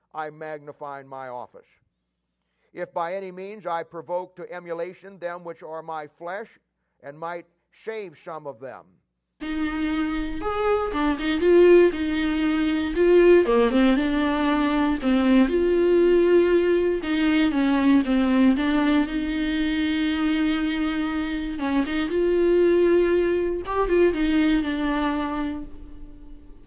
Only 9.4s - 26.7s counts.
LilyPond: \new Staff \with { instrumentName = "viola" } { \time 4/4 \tempo 4 = 118 dis'2 gis'4 d'8 dis'8 | f'4 dis'2 f'4 | ais8 c'8 d'2 c'4 | f'2. dis'4 |
cis'4 c'4 d'4 dis'4~ | dis'1 | cis'8 dis'8 f'2. | g'8 f'8 dis'4 d'2 | }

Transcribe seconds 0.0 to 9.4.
I magnify my office. If by any means I provoke to emulation them which are my flesh, and might shave some of them.